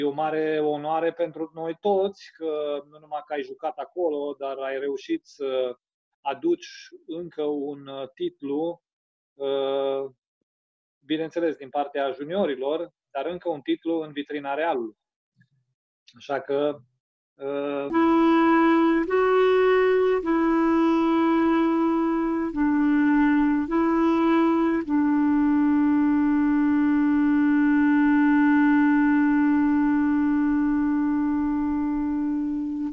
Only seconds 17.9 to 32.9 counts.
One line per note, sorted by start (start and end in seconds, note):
17.90 19.05 E4
19.06 20.22 F#4
20.22 22.52 E4
22.52 23.67 D4
23.67 24.83 E4
24.85 32.93 D4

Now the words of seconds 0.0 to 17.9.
o mare onoare pentru noi toți că nu numai că ai jucat acolo, dar ai reușit să aduci încă un titlu bineînțeles, din partea juniorilor, dar încă un titlu în vitrina realului. Așa că ă,